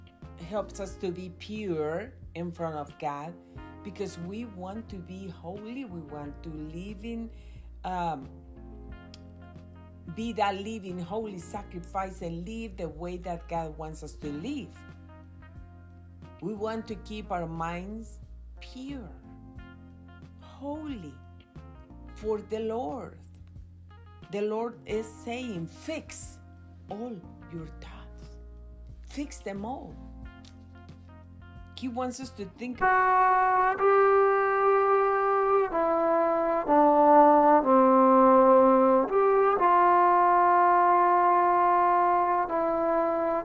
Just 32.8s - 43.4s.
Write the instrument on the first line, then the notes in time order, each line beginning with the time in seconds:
trombone
32.80 F#4
33.79 G4
35.71 E4
36.66 D4
37.63 C4
39.09 G4
39.58 F4
42.48 E4